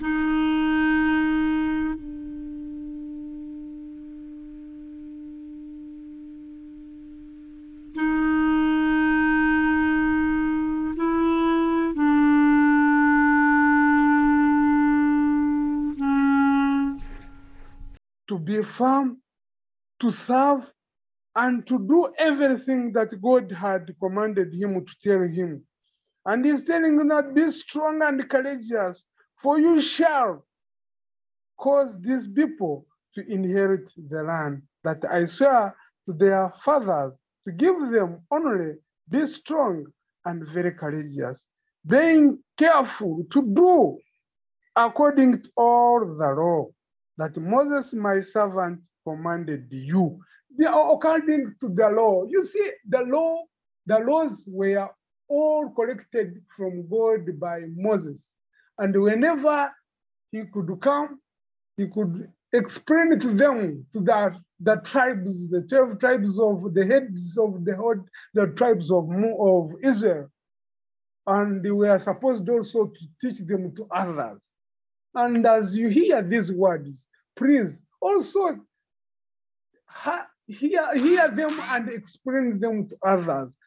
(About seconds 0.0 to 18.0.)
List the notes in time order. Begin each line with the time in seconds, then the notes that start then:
0.00 D#4
1.94 D4
7.95 D#4
10.95 E4
11.94 D4
15.95 C#4